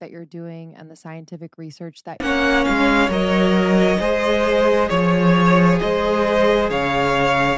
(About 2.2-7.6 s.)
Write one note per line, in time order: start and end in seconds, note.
2.20 2.65 A#3
2.20 3.10 C#4
2.20 3.99 C#5
2.20 2.64 F#5
2.64 3.08 G#3
2.64 3.09 F5
3.08 3.98 F#3
3.08 3.99 A#4
3.08 4.89 D#5
3.99 4.89 G#3
3.99 7.58 G#4
3.99 4.88 C5
4.88 5.80 F3
4.88 5.78 C#5
4.88 5.79 C#5
5.80 6.70 G#3
5.80 6.70 C5
5.80 6.69 D#5
6.70 7.58 C#3
6.70 7.58 C#5
6.70 7.58 F5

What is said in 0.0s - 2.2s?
that you're doing and the scientific research that